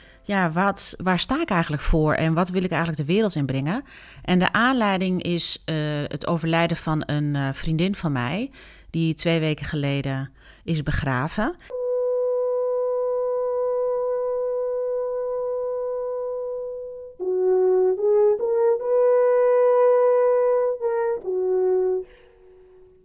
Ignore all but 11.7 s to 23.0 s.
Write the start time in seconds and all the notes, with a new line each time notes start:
11.70 B4
17.19 F#4
17.97 G#4
18.39 A#4
18.79 B4
20.80 A#4
21.24 F#4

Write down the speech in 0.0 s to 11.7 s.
ja, wat, waar sta ik eigenlijk voor en wat wil ik eigenlijk de wereld in brengen? En de aanleiding is eh, het overlijden van een eh, vriendin van mij, die twee weken geleden is begraven.